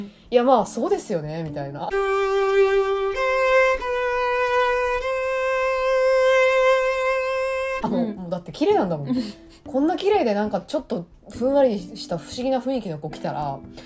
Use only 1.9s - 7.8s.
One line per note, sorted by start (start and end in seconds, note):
1.90 3.14 G4
3.14 3.77 C5
3.80 5.00 B4
5.00 7.81 C5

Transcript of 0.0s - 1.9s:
いやまあそうですよねみたいな。